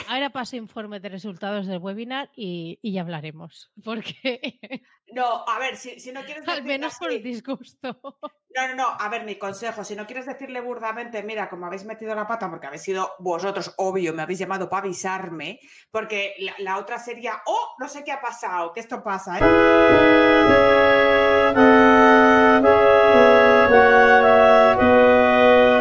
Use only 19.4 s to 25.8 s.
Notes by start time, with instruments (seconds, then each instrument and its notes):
19.40 tuba E4, trombone G#4, clarinet B4 E5
19.92 tuba D#4
20.46 tuba C#4, clarinet C#5
21.54 tuba C4, trombone A4, clarinet D#5 F#5
22.60 tuba C#4, trombone G#4, clarinet C#5 E5
23.13 tuba B3
23.67 tuba A#3, trombone F#4, clarinet F#5
24.22 clarinet E5
24.76 tuba B3, clarinet B4 D#5